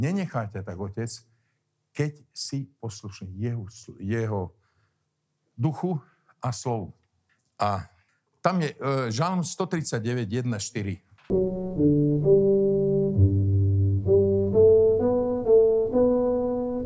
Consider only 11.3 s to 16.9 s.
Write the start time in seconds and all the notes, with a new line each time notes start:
11.30 F#3
11.76 D3
12.23 G3
13.15 G2
14.06 G3
14.53 A3
14.99 B3
15.45 A3
15.92 B3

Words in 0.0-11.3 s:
Nenechá ťa tak otec, keď si poslušný jeho, jeho duchu a slovu. A tam je uh, Žalm 139, 1, 4.